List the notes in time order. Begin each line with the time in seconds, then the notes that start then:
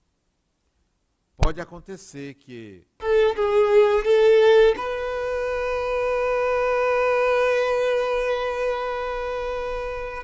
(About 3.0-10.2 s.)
3.00 A4
3.35 G#4
4.04 A4
4.76 B4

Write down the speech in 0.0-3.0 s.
Pode acontecer que